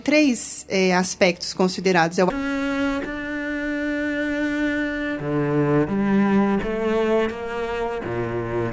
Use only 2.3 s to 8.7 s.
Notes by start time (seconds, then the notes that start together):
2.30 C#4
3.04 D4
5.20 D3
5.87 G3
6.63 A3
7.29 A#3
8.04 A#2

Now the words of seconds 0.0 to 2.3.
três eh, aspectos considerados. É o